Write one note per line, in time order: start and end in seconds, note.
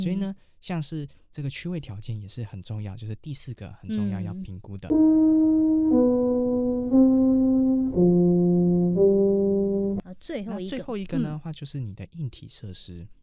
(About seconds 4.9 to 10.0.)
4.90 5.90 D#4
5.90 6.91 B3
6.91 7.92 C4
7.95 8.95 F3
8.95 9.97 G3